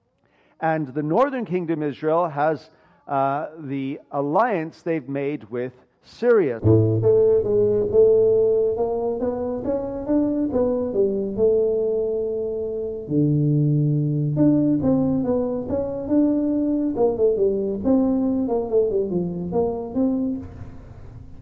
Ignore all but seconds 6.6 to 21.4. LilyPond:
\new Staff \with { instrumentName = "tuba" } { \time 4/4 \tempo 4 = 139 a,4 a4 gis4 a4~ | a4 ais4 b4 cis'4 | d'4 b4 g4 a4~ | a2. d4~ |
d2 d'4 c'4 | b4 cis'4 d'2 | ais8 a8 g4 c'4. ais8 | a8 g8 f4 ais4 c'4 | }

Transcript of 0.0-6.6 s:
And the northern kingdom Israel has uh, the alliance they've made with Syria.